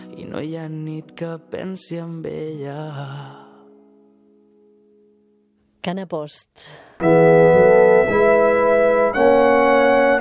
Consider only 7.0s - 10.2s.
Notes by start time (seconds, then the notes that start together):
7.00 E3 B3 G#4 E5
7.52 F#3 A4
8.07 G#3 E4 B4
9.13 A#3 C#4 C#5 F#5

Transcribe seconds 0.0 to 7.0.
i no hi ha nit que pensi en ella. Canapost.